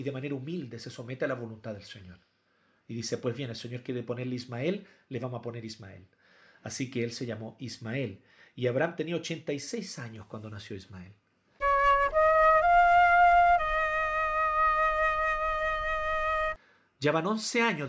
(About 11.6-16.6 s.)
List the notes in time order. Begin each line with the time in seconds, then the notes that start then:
11.60 C#5
12.12 D#5
12.61 F5
13.57 D#5